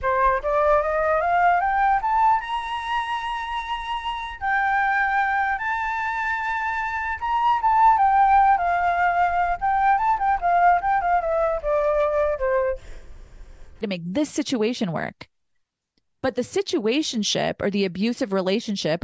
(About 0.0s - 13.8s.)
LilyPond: \new Staff \with { instrumentName = "flute" } { \time 4/4 \tempo 4 = 150 c''4 d''4 dis''4 f''4 | g''4 a''4 ais''2~ | ais''2. g''4~ | g''2 a''2~ |
a''2 ais''4 a''4 | g''4. f''2~ f''8 | g''4 a''8 g''8 f''4 g''8 f''8 | e''4 d''2 c''4 | }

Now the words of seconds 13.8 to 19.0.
to make this situation work. But the situationship or the abusive relationship